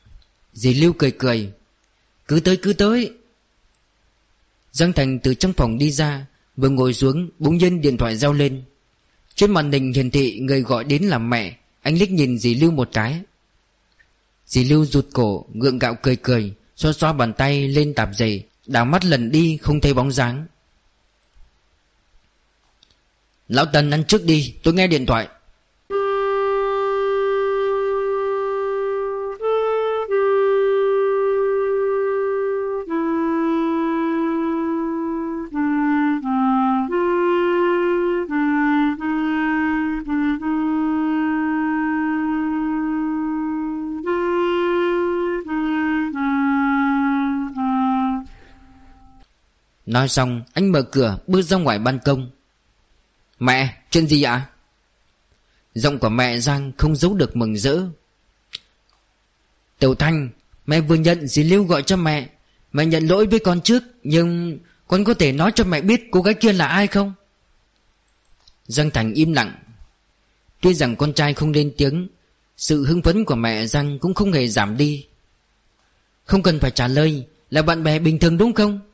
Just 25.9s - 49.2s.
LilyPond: \new Staff \with { instrumentName = "clarinet" } { \time 4/4 \tempo 4 = 86 g'1~ | g'4 a'4 g'2~ | g'2 e'2~ | e'4.~ e'16 d'4 c'4 f'16~ |
f'4.~ f'16 d'4 dis'4~ dis'16~ | dis'16 d'8 dis'2.~ dis'16~ | dis'2 f'2 | dis'4 cis'2 c'4 | }